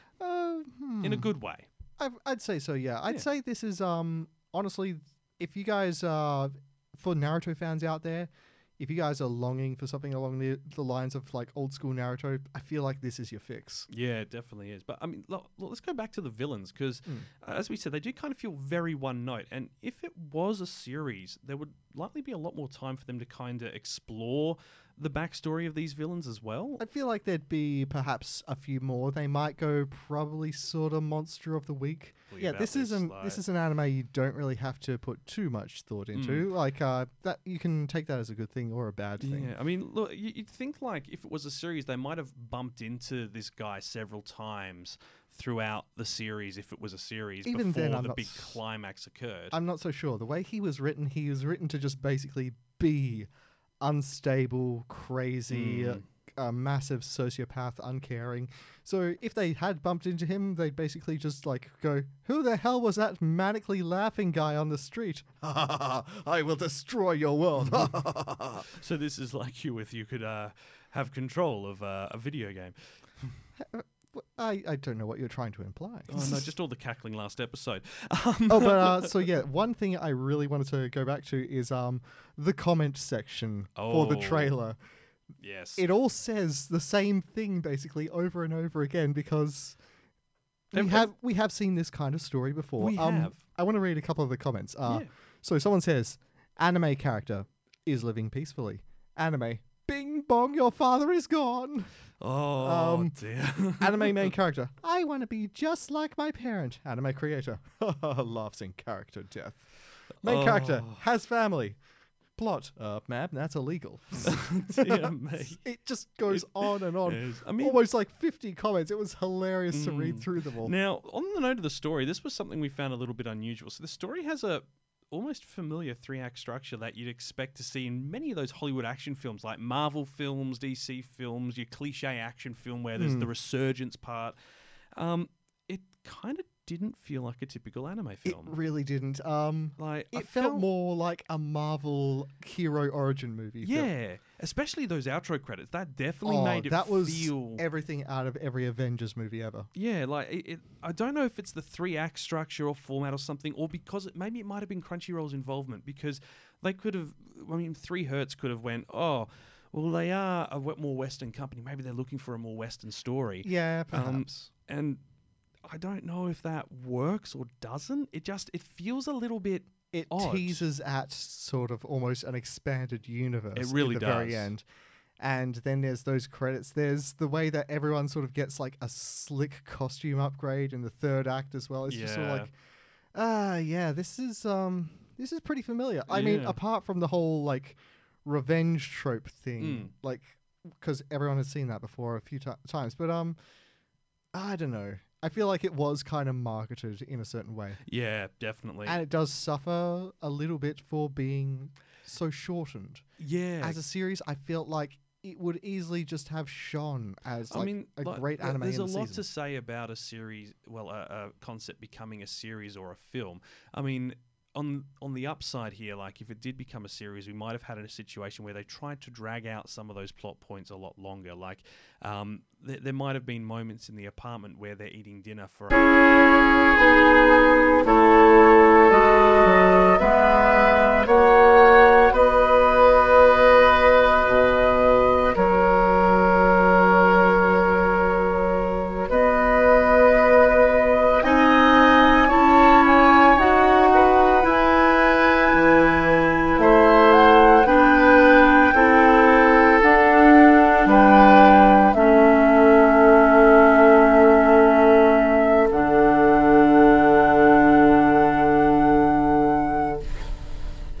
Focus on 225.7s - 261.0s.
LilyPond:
<<
  \new Staff \with { instrumentName = "flute" } { \time 4/4 \tempo 4 = 56 cis''4 gis'4 cis''4 dis''4 | e''4 fis''4 dis''2~ | dis''4 cis''2.~ | cis''8 dis''2 gis''4 a''8 |
gis''8 fis''4 gis''2 e''8 | fis''8 g''2 fis''4 g''8~ | g''8 e''2.~ e''8 | fis''1 | }
  \new Staff \with { instrumentName = "oboe" } { \time 4/4 gis'2 a'2 | b'4 cis''4 b'2~ | b'4 ais'2.~ | ais'8 b'2 dis''4 cis''8~ |
cis''4 b'2~ b'8 c''8~ | c''8 b'4 a'2 b'8~ | b'8 a'2.~ a'8~ | a'1 | }
  \new Staff \with { instrumentName = "clarinet" } { \time 4/4 e'4 dis'4 e'4 fis'4 | b4 fis'2.~ | fis'1~ | fis'2~ fis'8 dis'4 e'8~ |
e'8 fis'4 e'2~ e'8~ | e'8 d'4 e'4 d'4.~ | d'8 cis'2.~ cis'8 | d'1 | }
  \new Staff \with { instrumentName = "bassoon" } { \time 4/4 cis'4 b4 a4 gis8 fis8 | gis4 ais4 b2 | b,4 fis2.~ | fis8 b2 c'4 cis'8~ |
cis'8 dis'4 e'4 e4 a8~ | a8 b4 c'4 d'4 g8~ | g8 a2.~ a8 | d1 | }
>>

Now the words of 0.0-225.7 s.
uh, hmm. in a good way. I, I'd say so. Yeah, I'd Yeah. say this is um honestly, if you guys uh for Naruto fans out there, if you guys are longing for something along the, the lines of like old school Naruto, I feel like this is your fix. Yeah, it definitely is. But I mean, look, look, let's go back to the villains because, Hmm. as we said, they do kind of feel very one note. And if it was a series, there would likely be a lot more time for them to kind of explore the backstory of these villains as well. I feel like there'd be perhaps a few more. They might go probably sort of monster of the week. Yeah, this this, isn't like- this is an anime you don't really have to put too much thought into. Like uh, that, you can take that as a good thing or a bad thing. Yeah, I mean, look, you- you'd think like if it was a series, they might have bumped into this guy several times throughout the series. If it was a series, Even before then, I'm the big s- climax occurred. I'm not so sure. The way he was written, he was written to just basically be unstable, crazy, Mm. a massive sociopath, uncaring. So if they had bumped into him, they'd basically just like go, "Who the hell was that manically laughing guy on the street? I will destroy your world." so this is like you if you could uh, have control of uh, a video game. I, I don't know what you're trying to imply. Oh no, just all the cackling last episode. oh, but uh, so yeah, one thing I really wanted to go back to is um the comment section for the Oh. trailer. Yes, It all says the same thing basically over and over again because we Ev- have we have seen this kind of story before. We um, have. I want to read a couple of the comments. Uh, Yeah. So someone says, "Anime character is living peacefully." Anime, Bing bong, your father is gone. Oh Um, dear. Anime main character, I want to be just like my parent. Anime creator, laughs in character death. Main character Oh. has family. Plot, uh, ma'am, that's illegal. dear me. It just goes on and on. is. I mean- almost like 50 comments. It was hilarious to read Mm. through them all. Now, on the note of the story, this was something we found a little bit unusual. So the story has a almost familiar three act structure that you'd expect to see in many of those Hollywood action films, like Marvel films, DC films, your cliche action film where there's Hmm. the resurgence part. Um, it kind of didn't feel like a typical anime It film. really didn't. Um, like it felt felt more like a Marvel hero origin movie. It yeah, especially those outro credits. That definitely Oh, made it that was feel everything out of every Avengers movie ever. Yeah, like it, it, I don't know if it's the three act structure or format or something, or because it, maybe it might have been Crunchyroll's involvement because they could have. I mean, Three Hertz could have went, oh, well, they are a more Western company. Maybe they're looking for a more Western story, Yeah, Um, perhaps. and I don't know if that works or doesn't. It just it feels a little bit. it odd. teases at sort of almost an expanded universe. It really at the very does. end. And then there's those credits. There's the way that everyone sort of gets like a slick costume upgrade in the third act as well. It's just sort of like, ah, yeah, this is um, this is pretty familiar. I mean, apart from the whole like revenge trope thing, Mm. like because everyone has seen that before a few ti times. But um, I don't know. I feel like it was kind of marketed in a certain way. Yeah, definitely. And it does suffer a little bit for being so shortened. yeah, As a series, I felt like it would easily just have shone as like I mean, a like, great anime There's a lot season. to say about a series, well, a, a concept becoming a series or a film. I mean, on on the upside here, like if it did become a series, we might have had a situation where they tried to drag out some of those plot points a lot longer. Like, um, th- there might have been moments in the apartment where they're eating dinner for